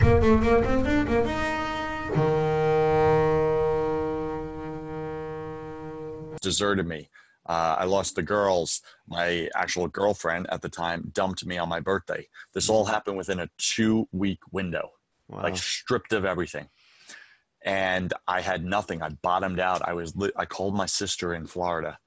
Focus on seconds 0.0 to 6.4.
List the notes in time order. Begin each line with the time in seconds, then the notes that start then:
0.01 A#3
0.21 A3
0.42 A#3
0.64 C4
0.85 D4
1.07 A#3
1.25 D#4
2.15 D#3